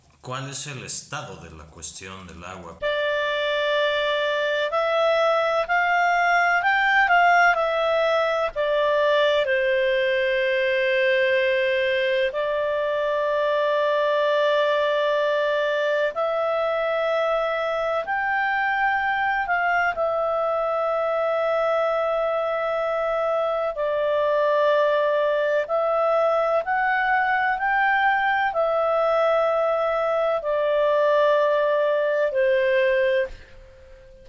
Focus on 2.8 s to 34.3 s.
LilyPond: \new Staff \with { instrumentName = "clarinet" } { \time 4/4 \tempo 4 = 63 d''2 e''4 f''4 | g''8 f''8 e''4 d''4 c''4~ | c''2 d''2~ | d''2 e''2 |
g''4. f''8 e''2~ | e''2 d''2 | e''4 fis''4 g''4 e''4~ | e''4 d''2 c''4 | }